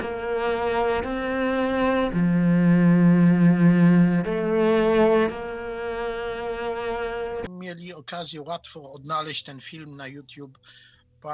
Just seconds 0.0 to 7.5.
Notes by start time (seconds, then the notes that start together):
0.00 A#3
1.03 C4
2.12 F3
4.24 A3
5.29 A#3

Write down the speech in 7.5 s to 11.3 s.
mieli okazję łatwo odnaleźć ten film na YouTube po